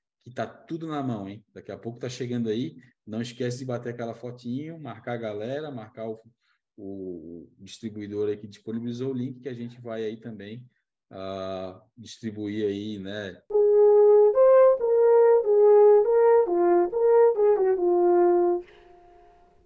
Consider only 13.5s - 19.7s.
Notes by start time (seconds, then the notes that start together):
13.50 G#4
14.34 C5
14.79 A#4
15.44 G#4
16.04 A#4
16.46 F4
16.92 A#4
17.35 G#4
17.56 F#4
17.77 F4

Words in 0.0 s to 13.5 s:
que tá tudo na mão, hein? Daqui a pouco tá chegando aí. Não esquece de bater aquela fotinho, marcar a galera, marcar o, o distribuidor aí que disponibilizou o link, que a gente vai aí também uh, distribuir aí, né?